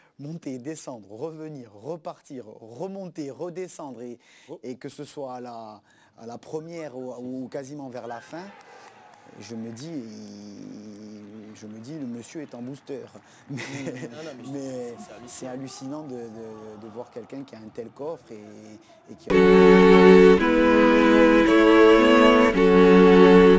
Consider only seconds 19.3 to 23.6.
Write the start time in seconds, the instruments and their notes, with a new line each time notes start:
19.30 cello F#3, viola C#4, violin F#4 A4
20.37 cello G#3, viola B3, violin E4 B4
21.46 cello A3, viola A3, violin C#5
21.97 viola B3
22.53 cello F#3, viola C#4, violin F#4 A4